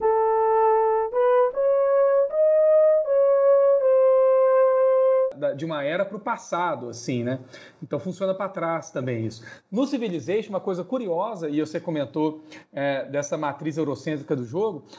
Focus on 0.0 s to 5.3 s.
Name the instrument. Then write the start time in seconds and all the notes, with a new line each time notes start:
horn
0.00 A4
1.12 B4
1.53 C#5
2.30 D#5
3.04 C#5
3.80 C5